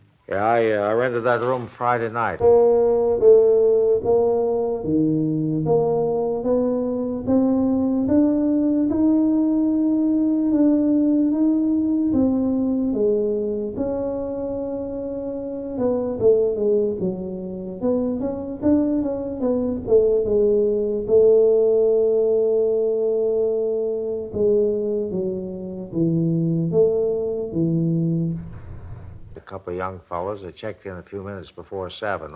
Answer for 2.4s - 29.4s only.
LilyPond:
\new Staff \with { instrumentName = "tuba" } { \time 4/4 \tempo 4 = 74 ais4 a4 ais4 dis4 | ais4 b4 c'4 d'4 | dis'2 d'4 dis'4 | c'4 gis4 cis'2~ |
cis'8 b8 a8 gis8 fis4 b8 cis'8 | d'8 cis'8 b8 a8 gis4 a4~ | a2. gis4 | fis4 e4 a4 e4 | }